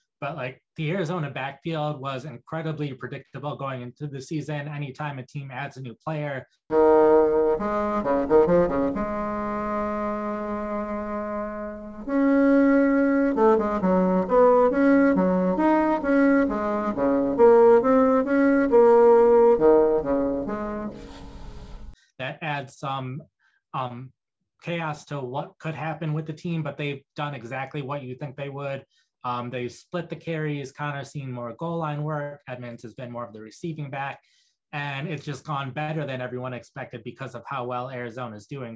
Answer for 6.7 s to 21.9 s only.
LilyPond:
\new Staff \with { instrumentName = "bassoon" } { \time 4/4 \tempo 4 = 135 dis2 gis4 cis8 dis8 | f8 cis8 gis2.~ | gis1 | cis'2. a8 gis8 |
fis4 b4 cis'4 fis4 | dis'4 cis'4 gis4 cis4 | ais4 c'4 cis'4 ais4~ | ais4 dis4 cis4 gis4 | }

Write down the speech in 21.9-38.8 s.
that adds some um, chaos to what could happen with the team, but they've done exactly what you think they would. Um, they split the carries. Conner's seen more goal line work. Edmonds has been more of the receiving back and it's just gone better than everyone expected because of how well Arizona is doing.